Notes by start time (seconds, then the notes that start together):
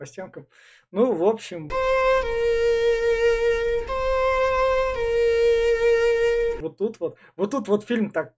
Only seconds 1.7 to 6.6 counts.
1.70 C5
2.22 A#4
3.87 C5
4.94 A#4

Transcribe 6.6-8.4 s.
вот тут вот, вот тут вот фильм так